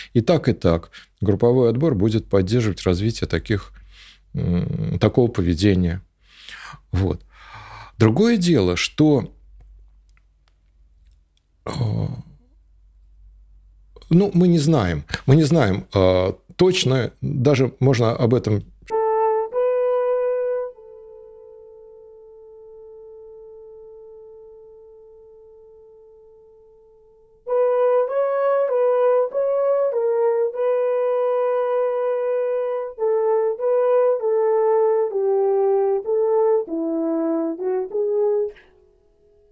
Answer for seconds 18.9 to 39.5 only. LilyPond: \new Staff \with { instrumentName = "horn" } { \time 4/4 \tempo 4 = 98 a'4 b'2 a'4~ | a'1~ | a'1~ | a'2 b'4 cis''4 |
b'4 cis''4 ais'4 b'4~ | b'2. a'4 | b'4 a'4. g'4. | a'4 e'4. fis'8 gis'4 | }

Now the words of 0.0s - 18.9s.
И так, и так групповой отбор будет поддерживать развитие таких, такого поведения. Вот. Другое дело, что э, ну, мы не знаем. Мы не знаем а, точно, даже можно об этом